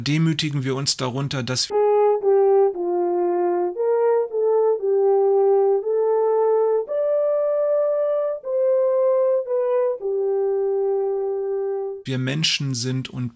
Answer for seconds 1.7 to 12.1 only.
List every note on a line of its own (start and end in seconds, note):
1.70 2.21 G#4
2.21 2.73 G4
2.73 3.75 F4
3.75 4.27 A#4
4.30 4.78 A4
4.78 5.82 G4
5.82 6.85 A4
6.87 8.42 D5
8.43 9.46 C5
9.46 9.98 B4
10.00 12.05 G4